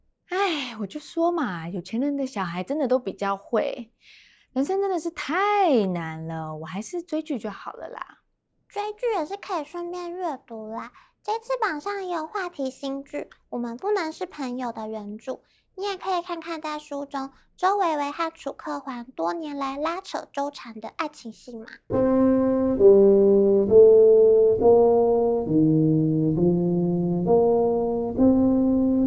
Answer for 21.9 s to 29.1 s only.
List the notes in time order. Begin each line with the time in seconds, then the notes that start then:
21.92 C4
22.78 G3
23.69 A3
24.61 A#3
25.46 D#3
26.36 F3
27.25 A#3
28.17 C4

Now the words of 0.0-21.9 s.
哎，我就说嘛，有钱人的小孩真的都比较会。人生真的是太难了，我还是追剧就好了啦。追剧也是可以顺便阅读啦。这次榜上也有话题新剧《我们不能是朋友》的原著。你也可以看看在书中周维维和楚克环多年来拉扯纠缠的爱情戏码。